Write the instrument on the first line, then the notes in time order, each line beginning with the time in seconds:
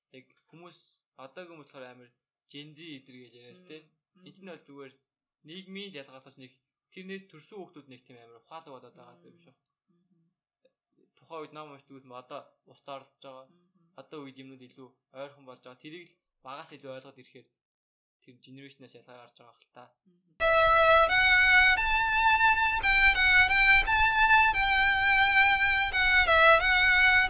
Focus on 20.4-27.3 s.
violin
20.40 E5
21.08 F#5
21.76 A5
22.82 G5
23.15 F#5
23.48 G5
23.86 A5
24.53 G5
25.92 F#5
26.26 E5
26.60 F#5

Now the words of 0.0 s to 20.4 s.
яг хүмүүс одоогийн хүмүүс болохоор амар Gen Z эдэр гэж яриа л те. Энд нь бол зүгээр нийгмийн ялгаатаас нэг тэрнээс төрсэн хүмүүс нэг тийм амар ухаалаг болоод байгаа юм шиг. Тухайн үед ном уншдаг юм одоо устаарлаж байгаа. Одоо үед юмнууд илүү ойрхон болж байгаа. Тэрийг л багаас илүү ойлгоод ирэхээр тэр генерашнаас ялгаа гарч байгаа хэл та.